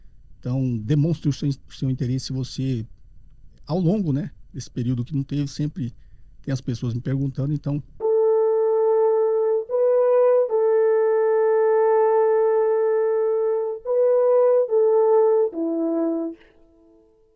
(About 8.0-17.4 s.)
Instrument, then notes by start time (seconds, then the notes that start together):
horn
8.00 A4
9.69 B4
10.49 A4
13.85 B4
14.68 A4
15.52 E4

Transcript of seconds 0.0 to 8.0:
Então, demonstre o seu, o seu interesse se você, ao longo, né? Desse período que não teve, sempre tem as pessoas me perguntando, então